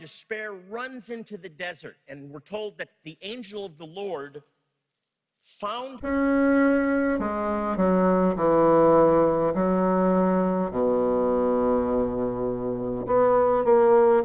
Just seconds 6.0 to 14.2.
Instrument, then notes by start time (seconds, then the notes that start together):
bassoon
6.03 C#4
7.19 G#3
7.76 F#3
8.35 E3
9.54 F#3
10.71 B2
13.06 B3
13.64 A#3